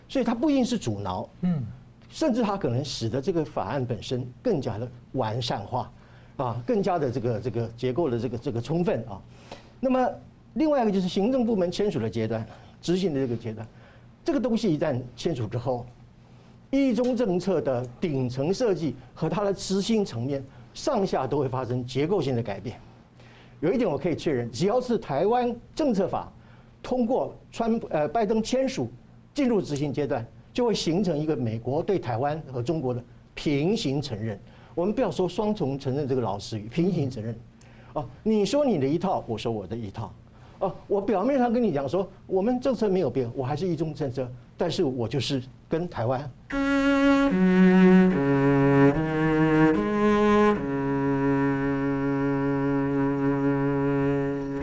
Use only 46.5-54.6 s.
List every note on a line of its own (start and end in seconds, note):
46.51 47.31 C#4
47.31 48.12 F#3
48.14 48.95 C#3
48.95 49.74 D#3
49.74 50.55 G#3
50.56 54.62 C#3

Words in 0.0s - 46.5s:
所以它不一定是阻挠，嗯，甚至它可能使得这个法案本身更加的完善化，啊，更加的这个这个结构的这个这个充分啊。那么另外一个就是行政部门签署的阶段，执行的这个阶段，这个东西一旦签署之后，一中政策的顶层设计和它的执行层面上下都会发生结构性的改变。有一点我可以确认，只要是台湾政策法通过川呃拜登签署。进入执行阶段，就会形成一个美国对台湾和中国的平行承认。我们不要说双重承认这个老词语，平行承认。啊，你说你的一套，我说我的一套。啊，我表面上跟你讲说我们政策没有变，我还是一中政策，但是我就是跟台湾，